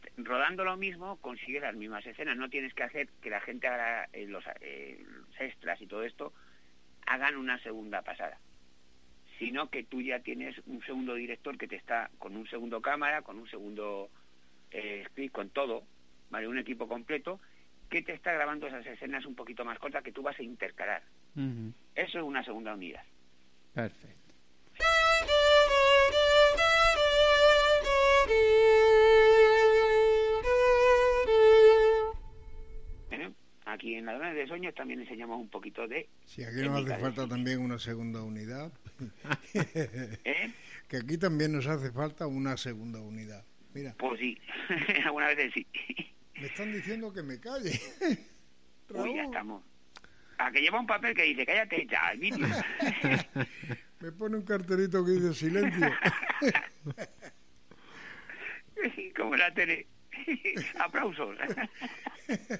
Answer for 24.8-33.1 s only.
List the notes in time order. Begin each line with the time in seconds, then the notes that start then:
24.80 E5
25.27 D5
25.68 C#5
26.11 D5
26.57 E5
26.95 D5
27.84 C#5
28.27 A4
30.43 B4
31.26 A4